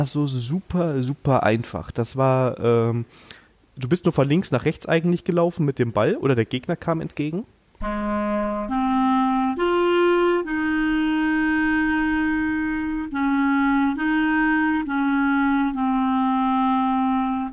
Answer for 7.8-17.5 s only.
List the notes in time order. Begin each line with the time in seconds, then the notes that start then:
7.81 G#3
8.68 C4
9.56 F4
10.44 D#4
13.11 C#4
13.95 D#4
14.85 C#4
15.74 C4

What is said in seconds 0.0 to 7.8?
so super, super einfach. Das war, ähm, du bist nur von links nach rechts eigentlich gelaufen mit dem Ball oder der Gegner kam entgegen.